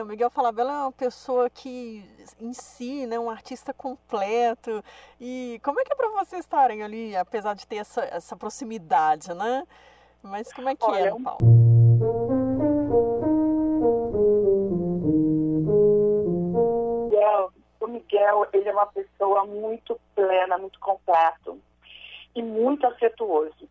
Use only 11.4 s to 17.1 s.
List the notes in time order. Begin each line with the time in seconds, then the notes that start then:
11.40 A#2
12.00 A#3
12.28 C4
12.59 D4
12.90 A#3
13.21 D#4
13.80 A#3
14.12 G#3
14.42 G3
14.70 F3
15.03 D#3
15.66 G#3
16.25 F3
16.53 A#3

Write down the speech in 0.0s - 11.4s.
O Miguel Falabella é uma pessoa que em si, né, um artista completo. E como é que é para vocês estarem ali, apesar de ter essa, essa proximidade, né? Mas como é que Olha, é, o Paulo?